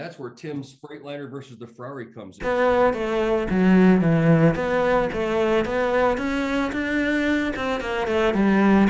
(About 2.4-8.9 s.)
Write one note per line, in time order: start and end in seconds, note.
2.43 2.93 B3
2.93 3.47 A3
3.50 4.01 F#3
4.01 4.55 E3
4.55 5.09 B3
5.12 5.65 A3
5.65 6.17 B3
6.17 6.71 C#4
6.72 7.53 D4
7.55 7.80 C4
7.80 8.07 A#3
8.07 8.34 A3
8.34 8.88 G3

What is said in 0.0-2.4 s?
that's where Tim's Freightliner versus the Ferrari comes